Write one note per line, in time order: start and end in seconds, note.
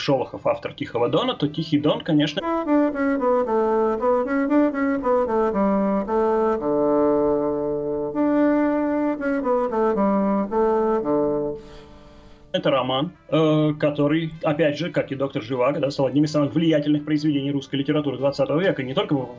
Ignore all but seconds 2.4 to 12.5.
2.40 2.65 E4
2.65 2.91 D4
2.93 3.18 C#4
3.18 3.44 B3
3.45 3.97 A3
3.99 4.24 B3
4.24 4.48 C#4
4.48 4.72 D4
4.72 4.98 C#4
5.02 5.26 B3
5.26 5.52 A3
5.52 6.05 G3
6.06 6.58 A3
6.59 8.13 D3
8.13 9.17 D4
9.18 9.42 C#4
9.42 9.68 B3
9.70 9.94 A3
9.94 10.46 G3
10.50 11.01 A3
11.01 11.53 D3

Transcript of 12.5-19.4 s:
это роман, э, который, опять же, как и «Доктор Живаго», да, стал одним из самых влиятельных произведений русской литературы 20 века, не только в